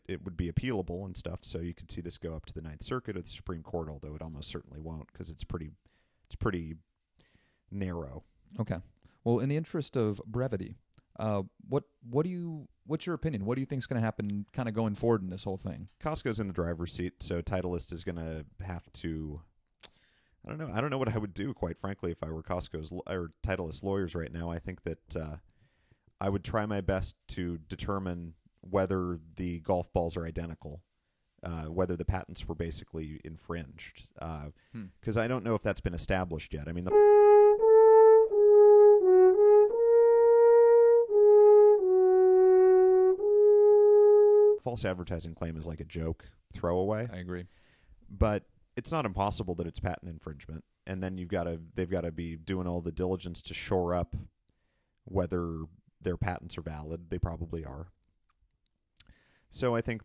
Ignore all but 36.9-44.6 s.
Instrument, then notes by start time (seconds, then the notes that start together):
horn
36.90 G#4
37.58 A4
38.30 G#4
39.00 F#4
39.33 G#4
39.70 A#4
41.08 G#4
41.77 F#4
43.18 G#4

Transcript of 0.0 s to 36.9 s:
it would be appealable and stuff. So you could see this go up to the Ninth Circuit or the Supreme Court, although it almost certainly won't because it's pretty, it's pretty narrow. Okay. Well, in the interest of brevity, uh, what what do you what's your opinion? What do you think is going to happen, kind of going forward in this whole thing? Costco's in the driver's seat, so Titleist is going to have to. I don't know. I don't know what I would do, quite frankly, if I were Costco's or Titleist lawyers right now. I think that uh, I would try my best to determine whether the golf balls are identical, uh, whether the patents were basically infringed. Because Hmm. I don't know if that's been established yet. I mean, the